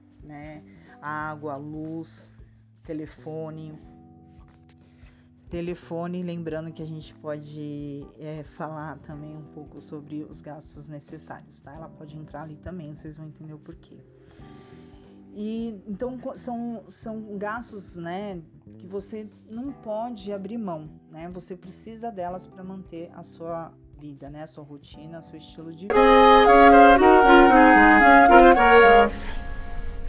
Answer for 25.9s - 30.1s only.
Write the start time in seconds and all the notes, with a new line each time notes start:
25.90 C4 G#4 D#5 G#5
26.45 C#4 C#5 F5
26.71 C5
26.95 D#4 F#4 A#4 F#5
27.23 C#4 F4
27.48 C4 D#4
27.54 G#4
27.74 G#3
28.00 C#4 F5
28.28 C4 F4 A#4
28.41 C5
28.52 A#3 A#4 C#5 F#5
28.80 G#3 F5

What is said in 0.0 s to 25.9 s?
né? Água, luz, telefone. Telefone, lembrando que a gente pode é, falar também um pouco sobre os gastos necessários, tá? Ela pode entrar ali também, vocês vão entender o porquê. E então são, são gastos, né, que você não pode abrir mão, né? Você precisa delas para manter a sua vida, né, a sua rotina, seu estilo de